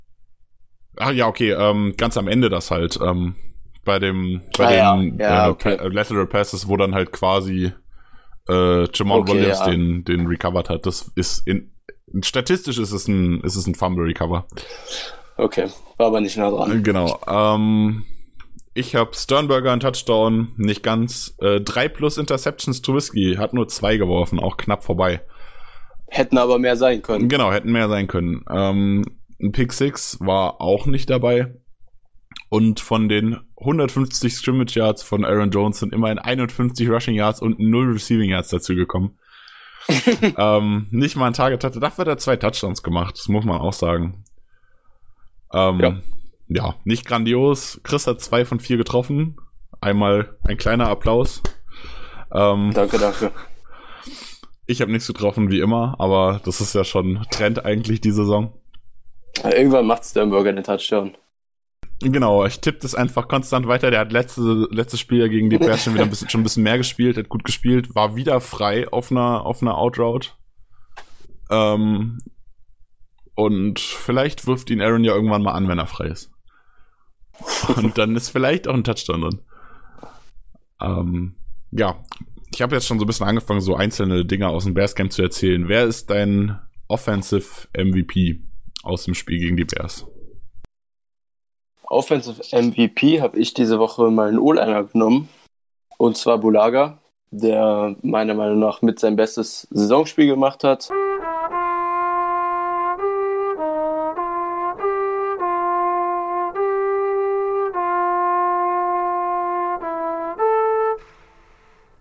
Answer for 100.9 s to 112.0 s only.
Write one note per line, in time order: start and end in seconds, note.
100.90 101.20 G4
101.21 101.50 E4
101.51 102.98 F4
102.98 103.57 G4
103.57 104.15 D#4
104.15 104.75 F4
104.79 105.39 G4
105.39 106.54 F4
106.54 107.73 G4
107.73 109.80 F4
109.80 110.38 E4
110.38 110.97 A4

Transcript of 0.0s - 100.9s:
Ah ja, okay, ähm, ganz am Ende das halt. Ähm, bei dem bei ah, den ja. Ja, äh, okay. pa Lateral Passes, wo dann halt quasi äh, Jamal okay, Williams ja. den, den recovered hat. Das ist in, statistisch ist es ein, ist es ein Fumble Recover. Okay, war aber nicht nah dran. Genau. Ähm, ich habe Sternberger einen Touchdown, nicht ganz. Äh, drei plus Interceptions Trubisky, hat nur zwei geworfen, auch knapp vorbei. Hätten aber mehr sein können. Genau, hätten mehr sein können. Ähm, ein Pick 6 war auch nicht dabei. Und von den 150 Scrimmage Yards von Aaron Jones sind immerhin 51 Rushing Yards und 0 Receiving Yards dazu gekommen. ähm, nicht mal ein Target hatte. Dafür hat er zwei Touchdowns gemacht. Das muss man auch sagen. Ähm, ja. ja, nicht grandios. Chris hat zwei von vier getroffen. Einmal ein kleiner Applaus. Ähm, danke, danke. Ich habe nichts getroffen, wie immer, aber das ist ja schon Trend eigentlich die Saison. Irgendwann macht Sternberger den Touchdown. Genau, ich tippe das einfach konstant weiter. Der hat letzte, letztes Spiel gegen die Bears schon wieder ein bisschen, schon ein bisschen mehr gespielt, hat gut gespielt, war wieder frei auf einer, auf einer Outroute. Ähm, und vielleicht wirft ihn Aaron ja irgendwann mal an, wenn er frei ist. Und dann ist vielleicht auch ein Touchdown drin. Ähm, ja, ich habe jetzt schon so ein bisschen angefangen, so einzelne Dinge aus dem Bears Camp zu erzählen. Wer ist dein Offensive MVP? Aus dem Spiel gegen die Bears? Offensive MVP habe ich diese Woche mal einen O-Liner genommen. Und zwar Bulaga, der meiner Meinung nach mit sein bestes Saisonspiel gemacht hat.